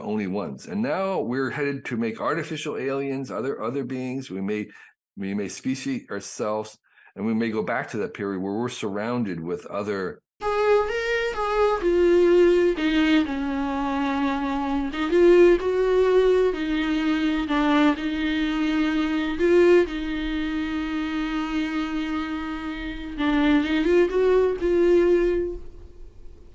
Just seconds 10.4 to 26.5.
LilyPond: \new Staff \with { instrumentName = "viola" } { \time 4/4 \tempo 4 = 127 gis'4 ais'4 gis'4 f'4~ | f'4 dis'4 cis'2~ | cis'4. dis'8 f'4 fis'4~ | fis'4 dis'2 d'4 |
dis'2. f'4 | dis'1~ | dis'2. d'4 | dis'8 f'8 fis'4 f'2 | }